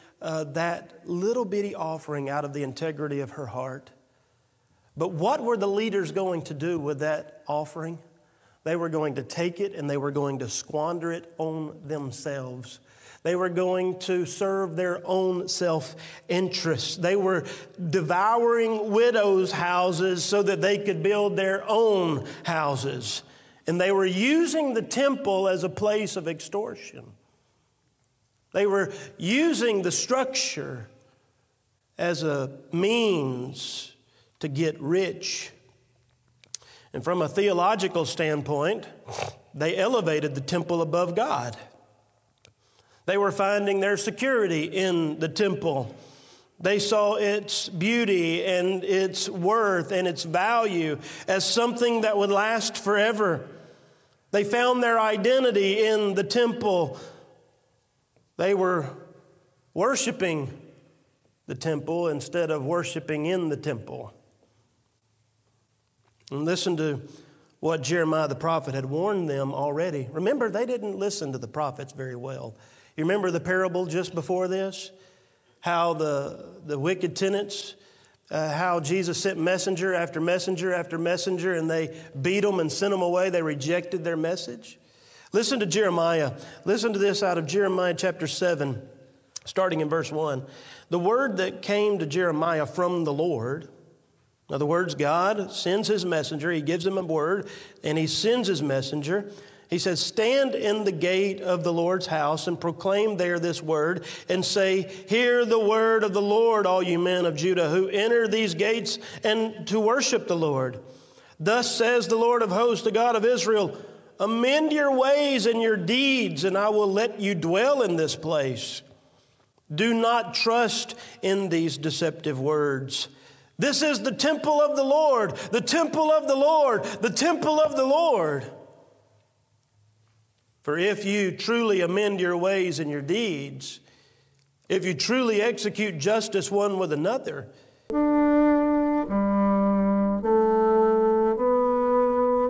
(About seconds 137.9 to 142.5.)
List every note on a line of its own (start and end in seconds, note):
137.90 139.05 D4
139.09 140.22 G3
140.22 141.36 A3
141.36 142.49 B3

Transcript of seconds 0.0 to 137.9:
uh, that little bitty offering out of the integrity of her heart. But what were the leaders going to do with that offering? They were going to take it and they were going to squander it on themselves. They were going to serve their own self interest. They were devouring widows' houses so that they could build their own houses. And they were using the temple as a place of extortion. They were using the structure as a means to get rich. And from a theological standpoint, they elevated the temple above God. They were finding their security in the temple they saw its beauty and its worth and its value as something that would last forever. They found their identity in the temple. They were worshiping the temple instead of worshiping in the temple. And listen to what Jeremiah the prophet had warned them already. Remember, they didn't listen to the prophets very well. You remember the parable just before this? How the, the wicked tenants, uh, how Jesus sent messenger after messenger after messenger, and they beat them and sent them away. They rejected their message. Listen to Jeremiah. Listen to this out of Jeremiah chapter 7, starting in verse 1. The word that came to Jeremiah from the Lord, in other words, God sends his messenger, he gives him a word, and he sends his messenger. He says, Stand in the gate of the Lord's house and proclaim there this word and say, Hear the word of the Lord, all you men of Judah who enter these gates and to worship the Lord. Thus says the Lord of hosts, the God of Israel, Amend your ways and your deeds, and I will let you dwell in this place. Do not trust in these deceptive words. This is the temple of the Lord, the temple of the Lord, the temple of the Lord. For if you truly amend your ways and your deeds, if you truly execute justice one with another,